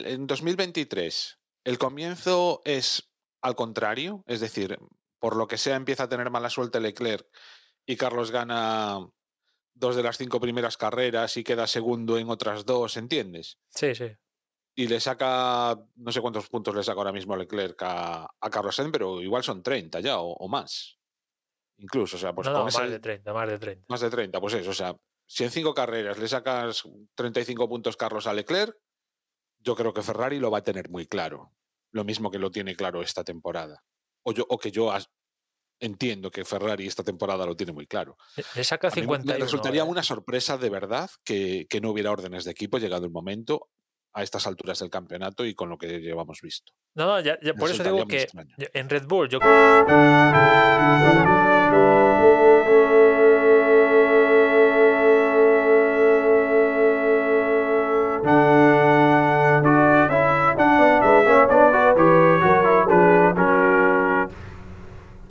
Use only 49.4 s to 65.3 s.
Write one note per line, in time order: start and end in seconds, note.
49.40 49.87 A3
49.40 49.87 C#4
49.40 51.69 A4
49.40 49.85 E5
49.87 50.34 D3
49.87 50.31 D4
49.87 50.33 F#5
50.31 50.78 C#3
50.31 51.01 E4
50.31 50.78 G5
50.78 51.01 D3
50.78 51.24 F#5
51.03 51.25 E3
51.03 51.15 D4
51.15 51.25 C#4
51.24 51.70 F#3
51.24 52.65 D4
51.24 51.71 D5
51.70 52.16 G3
51.70 52.19 B4
51.70 58.23 E5
52.18 58.23 A3
52.18 60.77 A4
52.65 58.23 C#4
58.23 59.61 D3
58.23 59.63 D4
58.23 59.63 F#5
59.61 60.07 D4
59.61 60.10 F#4
59.61 60.09 D5
60.08 60.55 C#4
60.08 60.57 E4
60.08 60.55 E5
60.56 60.78 D4
60.56 61.24 D4
60.56 61.01 F#5
60.77 61.01 B3
60.77 61.01 D5
61.01 61.25 G#3
61.01 61.25 B4
61.01 61.47 E5
61.24 61.48 A#3
61.24 61.48 C#4
61.24 61.72 C#5
61.49 61.95 B3
61.49 61.72 D4
61.49 61.95 D5
61.72 61.95 F#4
61.72 62.42 B4
61.95 62.42 E3
61.95 62.41 G4
61.95 62.88 C#5
62.41 62.89 F#3
62.41 62.64 F#4
62.41 62.88 A#4
62.64 62.87 E4
62.88 63.36 F3
62.88 63.35 D4
62.88 63.34 G#4
62.88 63.35 B4
63.36 64.29 F#3
63.36 64.29 C#4
63.36 64.29 F#4
63.36 64.30 A#4